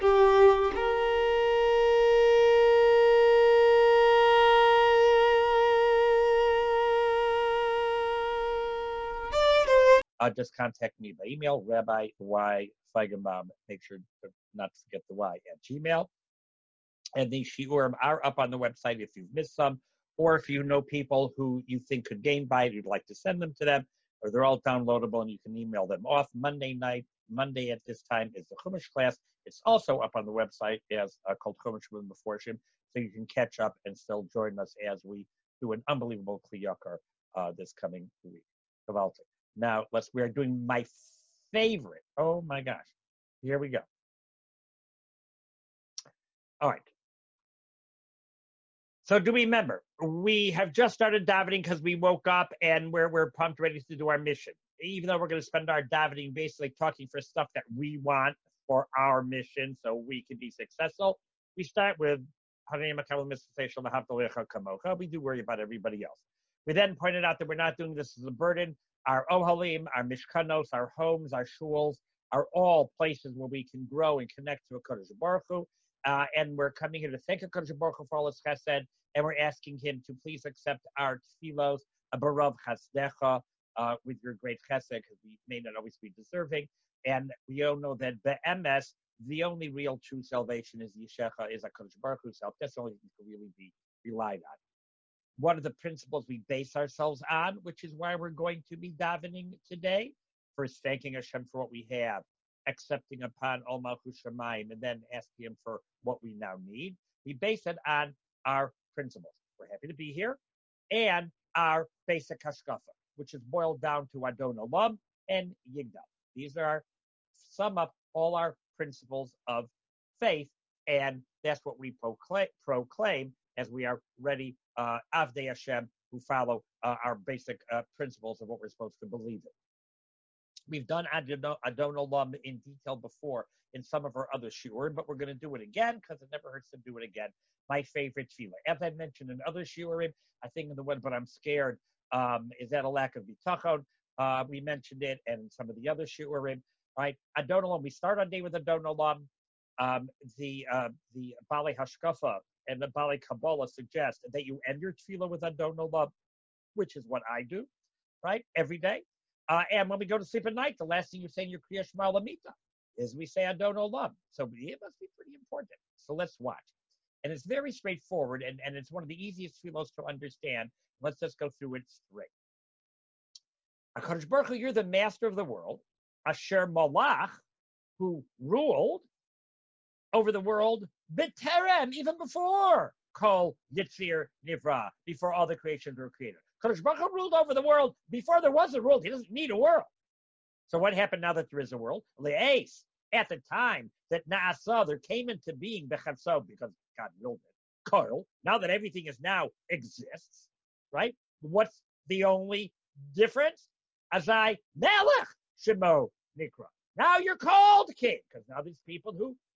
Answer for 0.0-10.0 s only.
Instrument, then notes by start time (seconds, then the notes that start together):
violin
0.00 G4
0.75 A#4
9.31 D5
9.67 C5